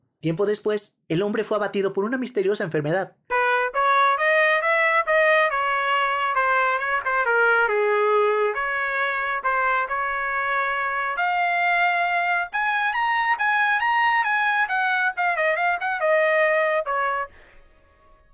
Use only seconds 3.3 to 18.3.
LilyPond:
\new Staff \with { instrumentName = "trumpet" } { \time 4/4 \tempo 4 = 137 b'4 cis''4 dis''4 e''4 | dis''4 cis''2 c''4 | cis''8 c''8 ais'4 gis'2 | cis''2 c''4 cis''4~ |
cis''2 f''2~ | f''4 gis''4 ais''4 gis''4 | ais''4 gis''4 fis''4 f''8 dis''8 | f''8 fis''8 dis''2 cis''4 | }